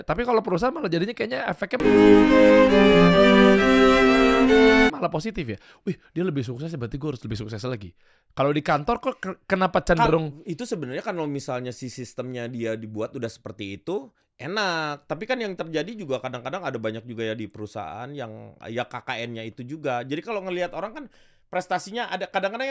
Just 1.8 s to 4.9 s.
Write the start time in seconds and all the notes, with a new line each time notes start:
1.80 G#2 C4 D#4 G#4
2.27 G#3 C5
2.68 G3 G#4 D5
2.93 F3
3.11 G3 B3 G4
3.57 C4 E5
4.04 A#3
4.47 A3 A4 F#5